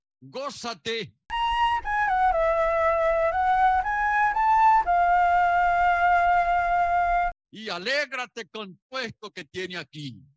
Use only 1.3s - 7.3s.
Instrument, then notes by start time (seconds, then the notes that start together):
flute
1.30 A#5
1.84 G#5
2.07 F#5
2.32 E5
3.31 F#5
3.83 G#5
4.33 A5
4.85 F5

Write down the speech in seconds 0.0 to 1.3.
Gózate